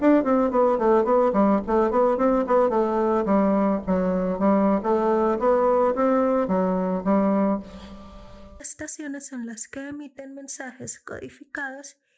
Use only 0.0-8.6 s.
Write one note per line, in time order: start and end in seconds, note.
0.00 0.23 D4
0.23 0.50 C4
0.50 0.78 B3
0.78 1.04 A3
1.04 1.32 B3
1.33 1.60 G3
1.66 1.90 A3
1.90 2.17 B3
2.17 2.45 C4
2.46 2.69 B3
2.69 3.25 A3
3.25 3.80 G3
3.86 4.39 F#3
4.39 4.80 G3
4.83 5.38 A3
5.39 5.94 B3
5.95 6.47 C4
6.47 7.03 F#3
7.04 7.59 G3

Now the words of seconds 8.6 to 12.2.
estaciones son las que emiten mensajes codificados